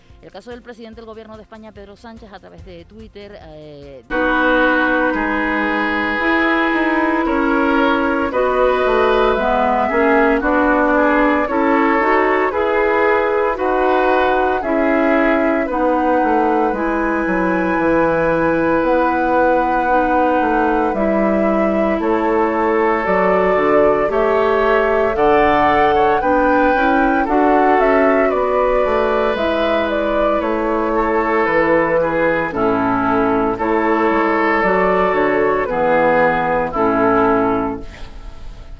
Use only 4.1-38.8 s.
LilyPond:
<<
  \new Staff \with { instrumentName = "flute" } { \time 4/4 \tempo 4 = 57 b'2. cis''4 | dis''4 e''4 d''4 cis''4 | b'4 fis''4 e''4 fis''4 | gis''2 fis''2 |
e''4 cis''4 d''4 e''4 | fis''4 g''4 fis''8 e''8 d''4 | e''8 d''8 cis''4 b'4 a'4 | cis''4 d''8 cis''8 b'4 a'4 | }
  \new Staff \with { instrumentName = "oboe" } { \time 4/4 fis'4 gis'2 ais'4 | b'4. gis'8 fis'8 gis'8 a'4 | gis'4 b'4 gis'4 b'4~ | b'1~ |
b'4 a'2 cis''4 | d''8. cis''16 b'4 a'4 b'4~ | b'4. a'4 gis'8 e'4 | a'2 gis'4 e'4 | }
  \new Staff \with { instrumentName = "clarinet" } { \time 4/4 dis'2 e'2 | fis'4 b8 cis'8 d'4 e'8 fis'8 | gis'4 fis'4 e'4 dis'4 | e'2. dis'4 |
e'2 fis'4 g'4 | a'4 d'8 e'8 fis'2 | e'2. cis'4 | e'4 fis'4 b4 cis'4 | }
  \new Staff \with { instrumentName = "bassoon" } { \time 4/4 b4 gis4 e'8 dis'8 cis'4 | b8 a8 gis8 ais8 b4 cis'8 dis'8 | e'4 dis'4 cis'4 b8 a8 | gis8 fis8 e4 b4. a8 |
g4 a4 fis8 d8 a4 | d4 b8 cis'8 d'8 cis'8 b8 a8 | gis4 a4 e4 a,4 | a8 gis8 fis8 d8 e4 a,4 | }
>>